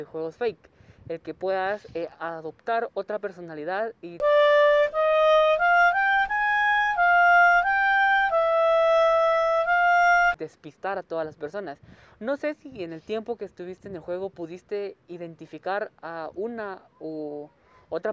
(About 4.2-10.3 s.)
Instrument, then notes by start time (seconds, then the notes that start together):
clarinet
4.20 D5
4.92 D#5
5.58 F5
5.92 G5
6.28 G#5
6.96 F5
7.63 G5
8.30 E5
9.65 F5